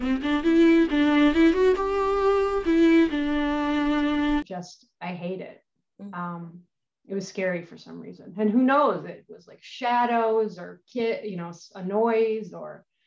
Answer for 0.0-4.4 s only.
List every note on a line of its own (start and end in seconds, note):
0.00 0.21 C4
0.22 0.43 D4
0.43 0.87 E4
0.90 1.34 D4
1.34 1.53 E4
1.53 1.75 F#4
1.75 2.64 G4
2.65 3.09 E4
3.10 4.42 D4